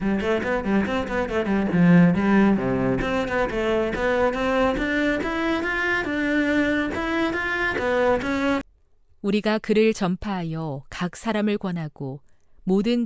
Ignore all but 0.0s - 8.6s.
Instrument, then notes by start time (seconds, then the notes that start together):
cello
0.00 G3
0.20 A3
0.43 B3
0.64 G3
0.86 C4
1.08 B3
1.29 A3
1.45 G3
1.72 F3
2.14 G3
2.56 C3
3.01 C4
3.28 B3
3.50 A3
3.95 B3
4.33 C4
4.77 D4
5.23 E4
5.63 F4
6.04 D4
6.94 E4
7.33 F4
7.78 B3
8.22 C#4